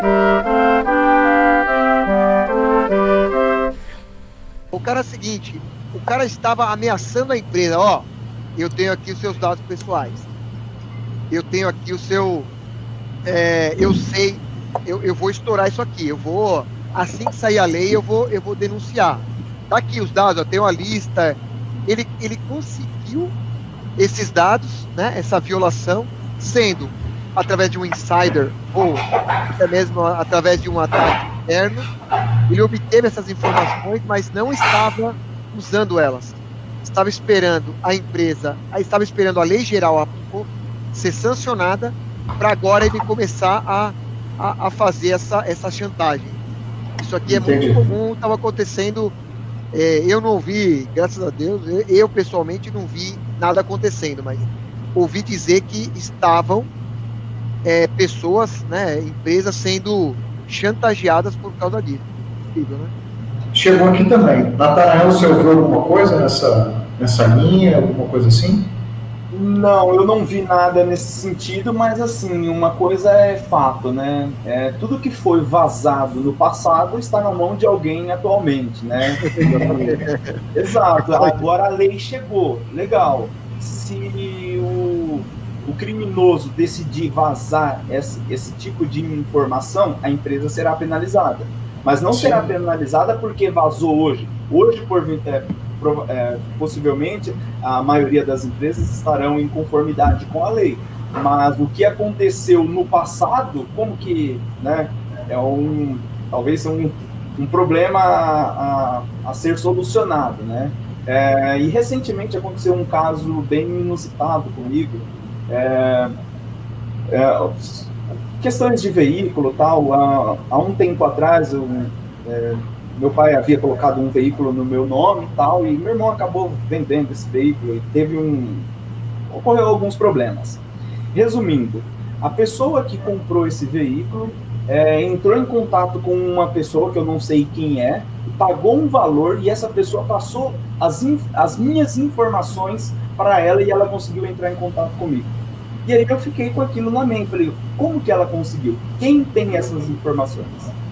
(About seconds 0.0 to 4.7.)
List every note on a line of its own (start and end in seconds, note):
0.00 0.42 G3
0.00 0.41 G4
0.00 0.43 A#4
0.00 0.41 E5
0.41 0.83 A3
0.41 0.85 C4
0.41 0.84 C5
0.41 0.82 F5
0.83 1.65 B3
0.83 1.66 D4
0.83 2.69 G4
0.83 1.23 G5
1.23 1.64 F5
1.65 2.05 C4
1.65 2.07 C4
1.65 2.06 E5
2.05 2.46 G3
2.05 2.49 B3
2.05 2.46 D5
2.46 2.88 A3
2.46 2.87 C4
2.46 2.88 C5
2.69 2.89 A4
2.87 3.29 G3
2.87 3.70 G4
2.87 3.29 B4
2.87 3.29 D5
3.29 3.72 C4
3.29 3.70 C5
3.29 3.73 E5